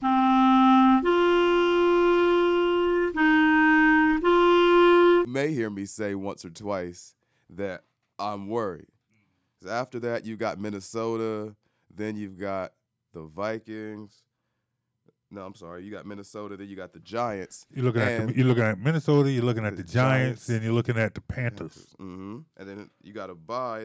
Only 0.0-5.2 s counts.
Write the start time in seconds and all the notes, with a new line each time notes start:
0.01 C4
1.02 F4
3.13 D#4
4.21 F4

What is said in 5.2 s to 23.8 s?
may hear me say once or twice that I'm worried. 'Cause after that, you got Minnesota, then you've got the Vikings. No, I'm sorry. You got Minnesota, then you got the Giants. You're looking at the, you're looking at Minnesota. You're looking at the, the Giants, Giants. and you're looking at the Panthers. hmm And then you got a bye.